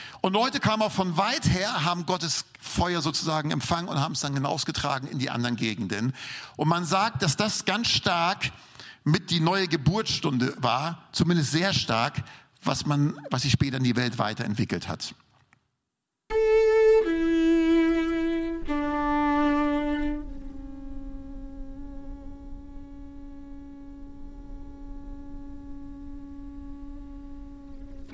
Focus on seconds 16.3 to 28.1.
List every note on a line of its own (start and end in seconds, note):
16.30 17.04 A4
17.04 18.62 E4
18.68 20.23 D4
20.23 28.12 C#4